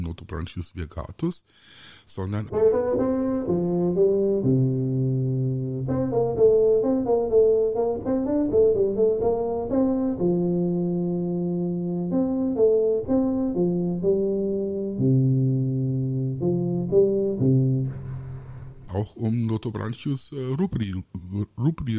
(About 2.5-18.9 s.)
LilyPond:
\new Staff \with { instrumentName = "tuba" } { \time 4/4 \tempo 4 = 125 a8 b8 c'4 f4 g4 | c2. c'8 ais8 | a4 c'8 ais8 a4 ais8 c'8 | d'8 a8 g8 a8 ais4 c'4 |
f1 | c'4 a4 c'4 f4 | g2 c2~ | c4 f4 g4 c4 | }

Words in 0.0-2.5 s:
Notobranchius virgatus, sondern